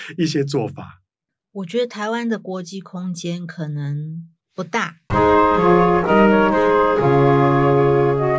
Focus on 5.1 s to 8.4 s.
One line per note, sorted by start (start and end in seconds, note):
5.10 5.56 G#3
5.10 5.59 D#4
5.10 6.03 G#4
5.10 5.58 C5
5.56 6.03 F3
5.56 6.03 F4
5.56 6.05 C#5
6.03 6.50 G3
6.03 6.97 D#4
6.03 6.51 A#4
6.03 6.29 D#5
6.30 6.51 C#5
6.50 6.98 G#3
6.50 8.39 G#4
6.50 6.98 C5
6.97 8.39 C#3
6.97 8.15 F4
6.97 8.17 C#5
8.16 8.39 F#4
8.16 8.39 D#5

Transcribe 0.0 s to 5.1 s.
一些做法？我觉得台湾的国际空间可能不大。